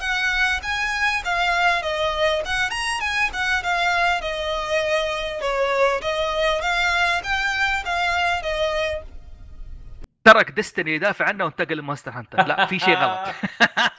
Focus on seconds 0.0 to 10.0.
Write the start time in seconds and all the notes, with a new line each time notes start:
0.00 F#5
0.62 G#5
1.24 F5
1.82 D#5
2.45 F#5
2.70 A#5
3.00 G#5
3.33 F#5
3.63 F5
4.21 D#5
5.41 C#5
6.01 D#5
6.61 F5
7.23 G5
7.85 F5
8.42 D#5